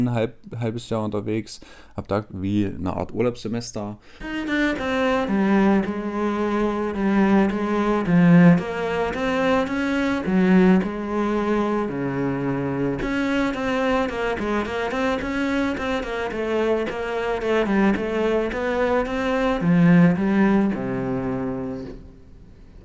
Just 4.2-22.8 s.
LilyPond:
\new Staff \with { instrumentName = "cello" } { \time 4/4 \tempo 4 = 109 dis'8 d'8 c'4 g4 gis4~ | gis4 g4 gis4 f4 | ais4 c'4 cis'4 fis4 | gis2 cis2 |
cis'4 c'4 ais8 gis8 ais8 c'8 | cis'4 c'8 ais8 a4 ais4 | a8 g8 a4 b4 c'4 | f4 g4 c2 | }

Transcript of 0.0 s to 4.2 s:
ein halb, halbes Jahr unterwegs, habe da wie eine Art Urlaubssemester